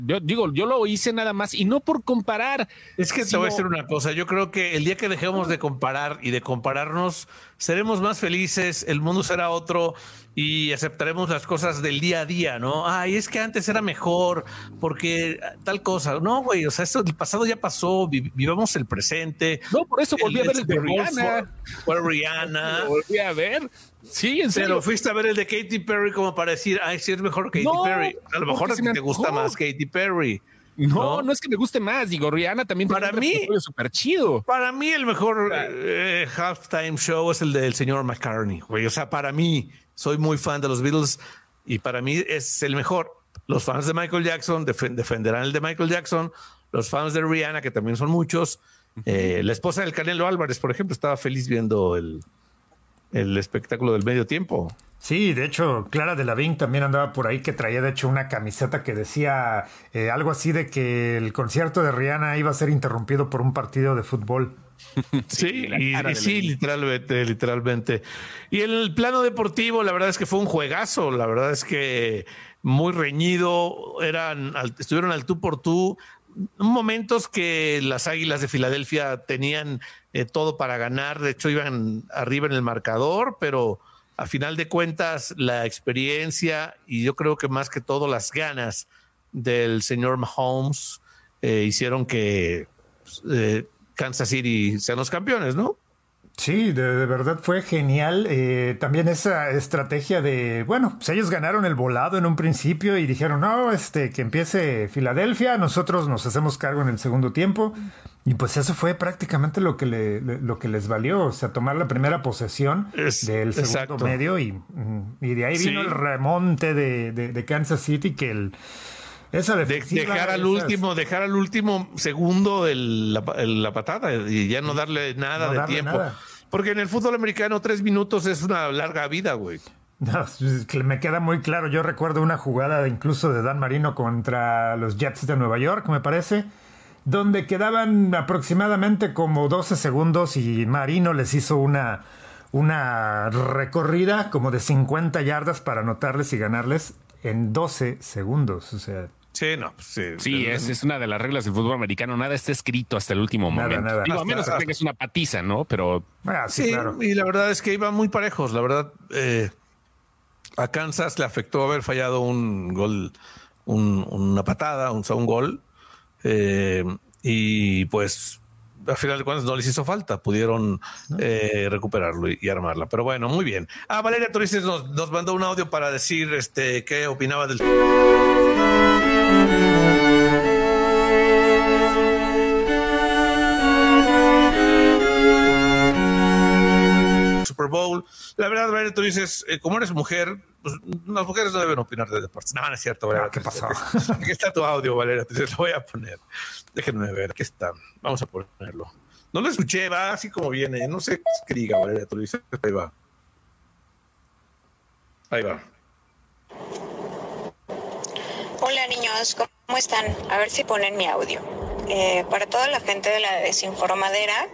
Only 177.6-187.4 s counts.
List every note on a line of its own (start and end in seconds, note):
177.60 178.53 B3
177.60 179.01 D4
177.60 178.54 F#4
177.60 178.56 B4
178.53 179.00 G#3
178.53 179.01 B4
178.53 179.46 E5
179.01 179.27 A3
179.01 179.48 C#4
179.01 183.59 A4
179.27 179.49 G3
179.46 179.72 F#3
179.46 180.41 D4
179.46 180.40 F#5
179.72 179.95 E3
179.97 180.44 D3
180.41 182.66 A3
180.41 182.63 C#4
180.41 182.65 E5
182.65 183.57 D4
182.65 183.59 D4
182.65 184.99 F#5
183.57 184.03 A#3
183.57 184.05 C#4
183.57 184.06 C#5
184.03 184.50 B3
184.03 184.52 D4
184.03 184.52 B4
184.52 185.01 C4
184.52 184.98 D#4
184.52 185.93 G#4
184.98 187.44 C#4
184.98 185.47 C#4
184.98 185.93 F5
185.47 185.94 C#3
185.94 187.45 F#3
185.94 187.45 A#4
185.94 187.45 F#5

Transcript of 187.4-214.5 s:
Super Bowl. La verdad, Valeria Turices, eh, como eres mujer, pues, las mujeres no deben opinar de deportes. No, no es cierto, Valeria. Ah, ¿Qué pasó? Aquí está tu audio, Valeria Turices, lo voy a poner. Déjenme ver, aquí está. Vamos a ponerlo. No lo escuché, va así como viene. No sé qué diga Valeria Turices. Ahí va. Ahí va. Hola niños, ¿cómo están? A ver si ponen mi audio. Eh, para toda la gente de la desinformadera